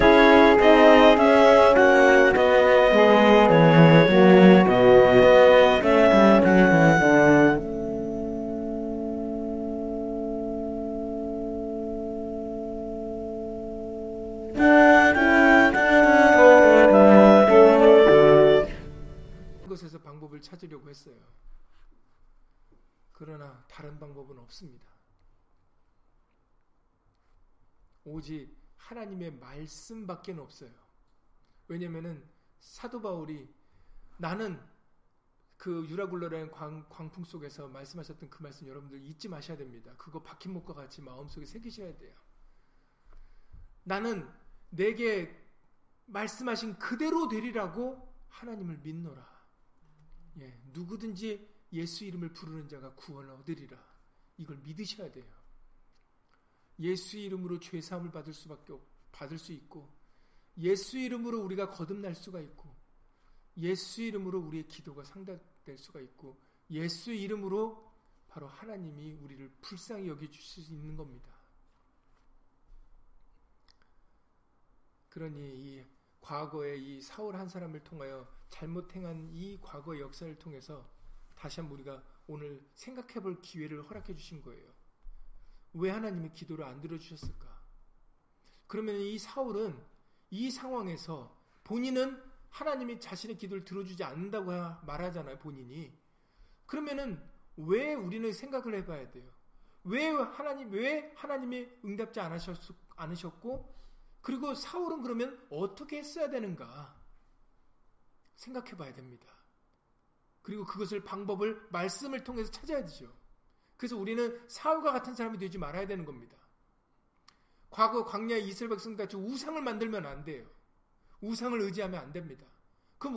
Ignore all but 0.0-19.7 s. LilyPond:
<<
  \new Staff \with { instrumentName = "clarinet" } { \time 4/4 \tempo 4 = 103 cis''4 dis''4 e''4 fis''4 | dis''2 cis''2 | dis''2 e''4 fis''4~ | fis''4 e''2.~ |
e''1~ | e''1~ | e''4 fis''4 g''4 fis''4~ | fis''4 e''4. d''4. | }
  \new Staff \with { instrumentName = "saxophone" } { \time 4/4 gis'2. fis'4~ | fis'4 gis'2 fis'4~ | fis'2 a'2~ | a'1~ |
a'1~ | a'1~ | a'1 | b'2 a'2 | }
  \new Staff \with { instrumentName = "horn" } { \time 4/4 e'4 dis'4 cis'2 | b2. ais4 | b2 cis'2 | d'4 cis'2.~ |
cis'1~ | cis'1~ | cis'4 d'4 e'4 d'4~ | d'2 cis'4 fis'4 | }
  \new Staff \with { instrumentName = "cello" } { \time 4/4 cis'4 c'4 cis'4 ais4 | b4 gis4 e4 fis4 | b,4 b4 a8 g8 fis8 e8 | d4 a2.~ |
a1~ | a1~ | a4 d'4 cis'4 d'8 cis'8 | b8 a8 g4 a4 d4 | }
>>